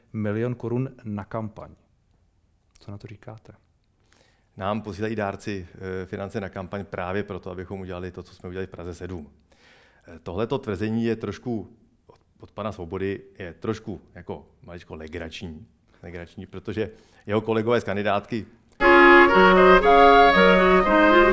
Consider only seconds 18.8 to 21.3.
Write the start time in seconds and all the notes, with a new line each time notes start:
18.80 C#4 F4 G#4 C#5
19.28 F#3 F#4 A#4
19.54 C5 D#5
19.79 C#3 G#4 C#5 F5
20.31 F#3 A#4 D#5
20.56 F#4
20.84 G#3 D#4 C5
21.11 F4
21.23 F#4